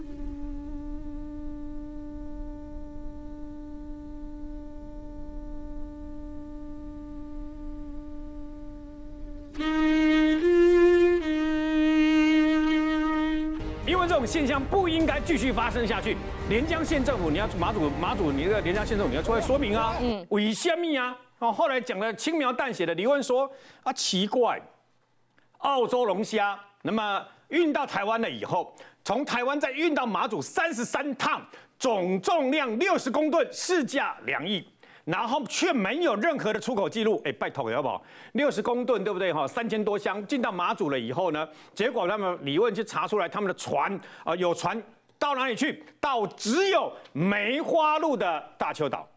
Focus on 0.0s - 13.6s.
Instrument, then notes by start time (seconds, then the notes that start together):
viola
0.00 D4
9.59 D#4
10.40 F4
11.20 D#4